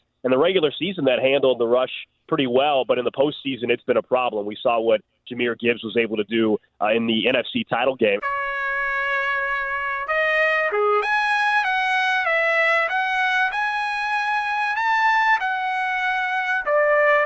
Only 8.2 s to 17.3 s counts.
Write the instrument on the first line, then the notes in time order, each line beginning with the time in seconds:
trumpet
8.22 C#5
10.08 D#5
10.72 G#4
11.02 G#5
11.64 F#5
12.25 E5
12.88 F#5
13.51 G#5
14.76 A5
15.40 F#5
16.65 D5